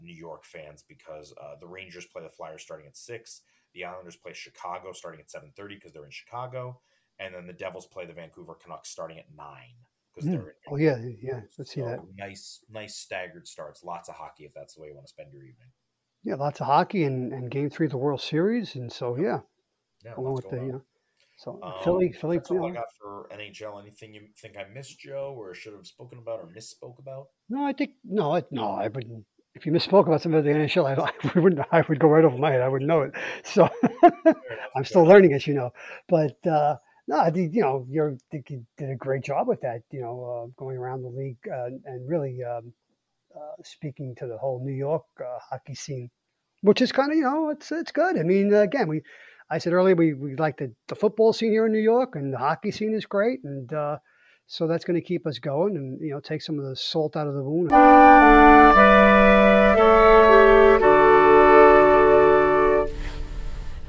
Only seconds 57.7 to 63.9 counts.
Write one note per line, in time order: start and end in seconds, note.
57.70 58.20 B3
57.70 58.74 D4
57.70 59.77 D5
57.70 58.20 G5
58.20 58.71 A3
58.20 58.72 F#5
58.74 59.76 G3
58.74 59.74 B4
58.74 60.81 E5
59.74 60.79 A3
59.74 60.26 A4
59.74 60.79 C#5
60.28 60.79 G4
60.79 62.87 D3
60.79 62.86 F#4
60.79 62.86 A4
60.79 62.89 D5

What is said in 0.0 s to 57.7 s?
New York fans because uh, the Rangers play the Flyers starting at six. The Islanders play Chicago starting at seven thirty because they're in Chicago, and then the Devils play the Vancouver Canucks starting at nine because mm. they're. In oh yeah, yeah. Let's see that. Nice, nice staggered starts. Lots of hockey if that's the way you want to spend your evening. Yeah, lots of hockey and, and Game Three of the World Series, and so yeah, yeah, along with the on. you know. So um, Philly, Philly. That's all I got for NHL. Anything you think I missed, Joe, or should have spoken about, or misspoke about? No, I think no, I, no. I wouldn't. If you misspoke about something of the NHL, I, I wouldn't. I would go right over my head. I wouldn't know it. So I'm still learning, as you know. But uh, no, I think you know you think you did a great job with that. You know, uh, going around the league uh, and really um, uh, speaking to the whole New York uh, hockey scene, which is kind of you know it's it's good. I mean, again, we I said earlier we, we like the, the football scene here in New York and the hockey scene is great. And uh, so that's going to keep us going and, you know, take some of the salt out of the wound